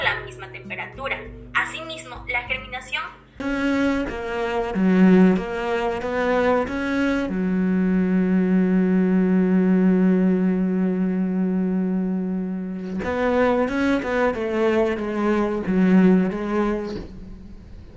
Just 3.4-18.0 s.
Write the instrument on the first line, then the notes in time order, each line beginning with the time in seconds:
cello
3.40 C#4
4.09 A#3
4.74 F#3
5.36 A#3
6.01 B3
6.67 C#4
7.29 F#3
13.04 B3
13.68 C#4
14.02 B3
14.34 A3
14.96 G#3
15.66 F#3
16.30 G#3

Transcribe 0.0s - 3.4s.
la misma temperatura. Asimismo, la germinación